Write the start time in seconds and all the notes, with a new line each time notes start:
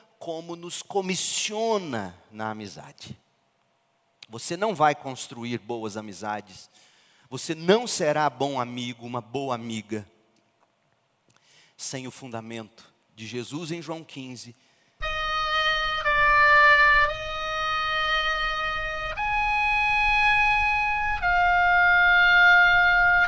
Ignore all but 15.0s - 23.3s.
15.01 D#5
16.04 D5
17.08 D#5
19.16 G#5
21.21 F5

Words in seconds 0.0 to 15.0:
como nos comissiona na amizade. Você não vai construir boas amizades, você não será bom amigo, uma boa amiga, sem o fundamento de Jesus em João 15